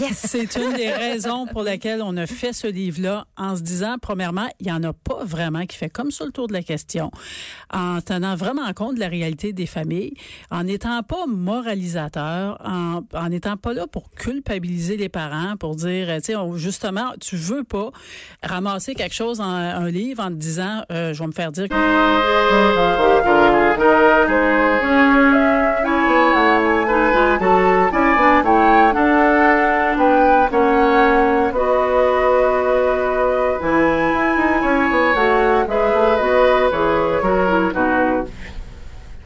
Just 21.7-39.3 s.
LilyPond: <<
  \new Staff \with { instrumentName = "flute" } { \time 4/4 \tempo 4 = 116 dis''2 f''2 | dis''4 c''4 cis''4 e''4 | gis''4 fis''8 gis''4. a''4 | gis''4 g''4 fis''2 |
g''4 fis''2 dis''4~ | dis''2. gis''4~ | gis''2 fis''4 e''4 | dis''4 cis''2 b'4 | }
  \new Staff \with { instrumentName = "oboe" } { \time 4/4 c''2. ais'8 gis'8 | ais'4 gis'2. | cis''2 b'4 a'4 | d''4 cis''4 a'2 |
b'4 cis''2 b'4~ | b'1~ | b'4 cis''2 b'4~ | b'2 ais'4 fis'4 | }
  \new Staff \with { instrumentName = "clarinet" } { \time 4/4 dis'4 gis'4. g'8 f'4 | dis'2 cis'2 | e'2 dis'8 f'8 fis'4 | e'8 d'8 e'4 d'2~ |
d'4 cis'2 fis'4~ | fis'2. e'4~ | e'2 fis'4 gis'4 | fis'4 gis'4 fis'8 e'8 dis'4 | }
  \new Staff \with { instrumentName = "bassoon" } { \time 4/4 gis4. g8 f8 dis8 d4 | dis4 gis4 cis'2~ | cis'8 b8 a4. gis8 fis4 | cis'8 b8 a4 d'2 |
b4 ais2 b4~ | b2. e4 | e'8 dis'8 cis'8 b8 a4 gis8 a8 | b4 e4 fis4 b,4 | }
>>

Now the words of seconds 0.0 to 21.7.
C'est une des raisons pour lesquelles on a fait ce livre-là en se disant, premièrement, il y en a pas vraiment qui fait comme ça le tour de la question, en tenant vraiment compte de la réalité des familles, en n'étant pas moralisateur, en en n'étant pas là pour culpabiliser les parents, pour dire, tu sais, justement, tu veux pas ramasser quelque chose dans un livre en te disant, euh, je vais me faire dire